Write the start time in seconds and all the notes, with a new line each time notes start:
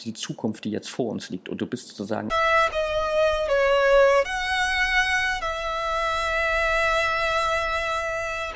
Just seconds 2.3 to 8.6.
2.30 E5
2.72 D#5
3.48 C#5
4.24 F#5
5.41 E5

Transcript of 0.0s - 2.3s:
die Zukunft, die jetzt vor uns liegt. Und du bist sozusagen